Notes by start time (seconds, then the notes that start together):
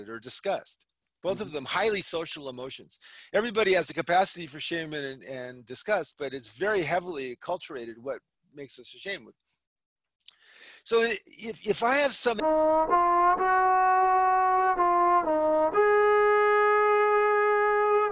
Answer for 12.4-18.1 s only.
12.40 D#4
12.89 F4
13.38 F#4
14.77 F4
15.24 D#4
15.74 G#4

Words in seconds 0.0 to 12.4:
it or disgust. Both of them highly social emotions. Everybody has the capacity for shame and, and disgust, but it's very heavily acculturated what makes us ashamed. So if, if I have some